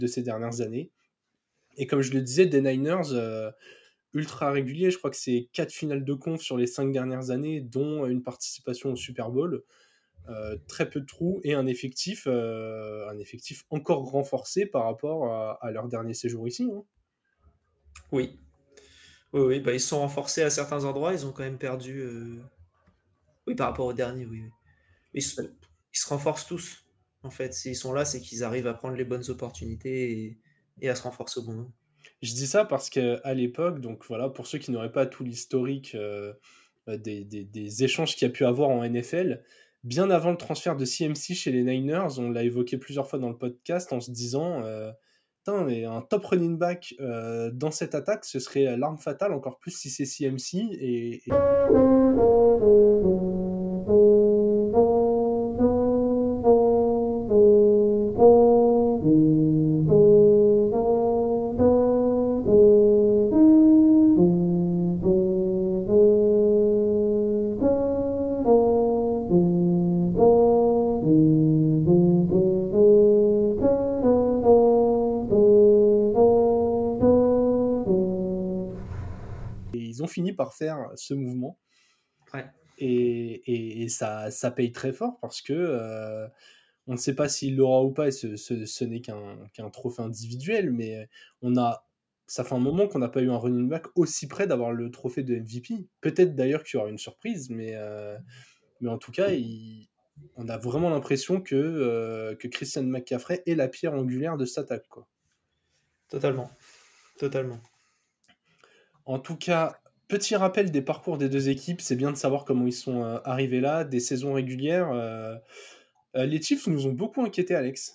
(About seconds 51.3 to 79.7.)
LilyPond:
\new Staff \with { instrumentName = "tuba" } { \time 4/4 \tempo 4 = 70 cis'8 c'8 ais8 gis8 fis4 gis4 | ais4 b4 ais4 gis4 | ais4 dis4 gis4 ais4 | b4 gis4 dis'4 f4 |
fis4 gis2 cis'4 | ais4 f4 ais4 dis4 | f8 fis8 gis4 cis'8 b8 ais4 | gis4 ais4 b4 fis4 | }